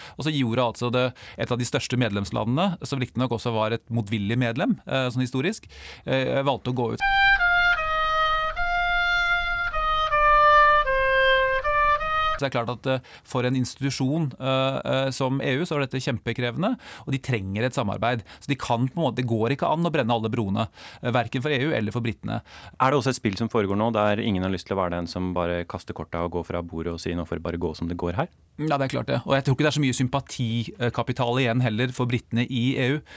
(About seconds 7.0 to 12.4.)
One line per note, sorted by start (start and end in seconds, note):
7.00 7.38 G5
7.38 7.76 F5
7.76 8.53 D#5
8.55 9.71 F5
9.72 10.10 D#5
10.10 10.85 D5
10.85 11.62 C5
11.63 11.99 D5
11.99 12.37 D#5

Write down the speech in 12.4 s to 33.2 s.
Så det er klart at for en institusjon som EU, så var dette kjempekrevende, og de trenger et samarbeid. Så de kan på en måte, Det går ikke an å brenne alle broene, verken for EU eller for britene. Er det også et spill som foregår nå, der ingen har lyst til å være den som bare kaster korta og går fra bordet og sier nå får det bare gå som det går her? Ja, det er klart det. Og jeg tror ikke det er så mye sympatikapital igjen heller for britene i EU.